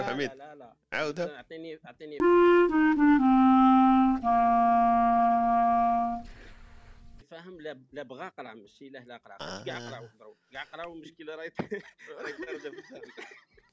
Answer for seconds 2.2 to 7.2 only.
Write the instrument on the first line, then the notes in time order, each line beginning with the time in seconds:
clarinet
2.20 F4
2.69 D#4
2.95 D4
3.18 C4
4.21 A#3